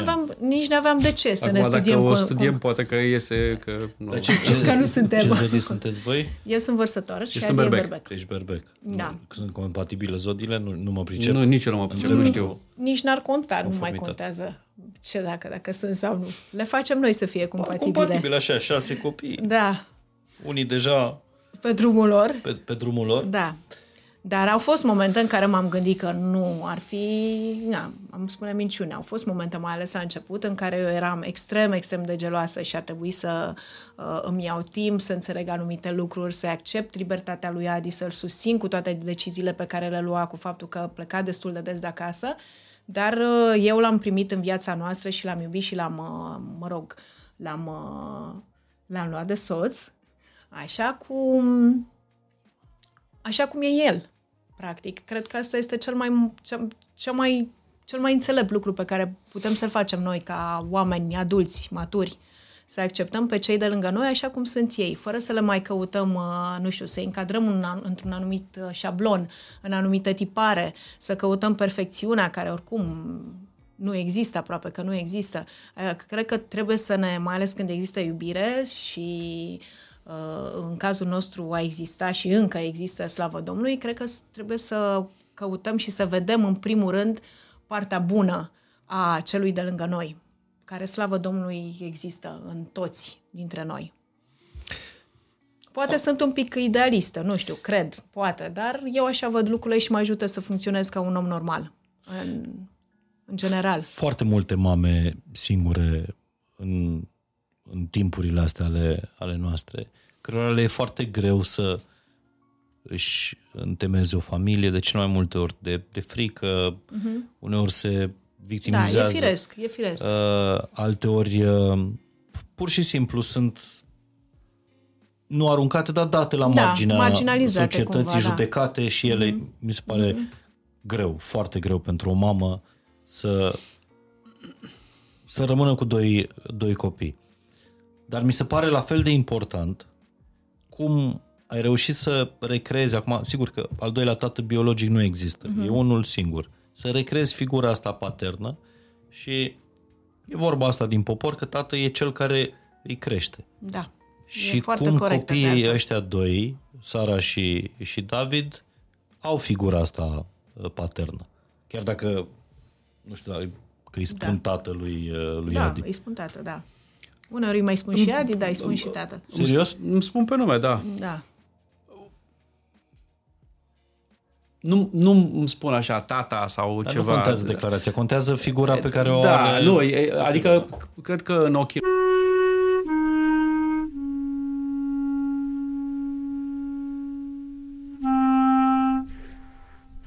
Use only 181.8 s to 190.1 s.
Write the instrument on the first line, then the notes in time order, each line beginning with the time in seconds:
clarinet
181.80 F#4
182.83 D#4
183.87 C#4
188.01 C4